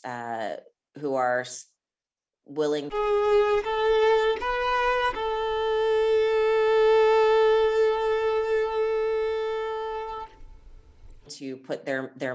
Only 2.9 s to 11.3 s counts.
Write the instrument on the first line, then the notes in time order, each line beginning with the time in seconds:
violin
2.90 G#4
3.64 A4
4.40 B4
5.14 A4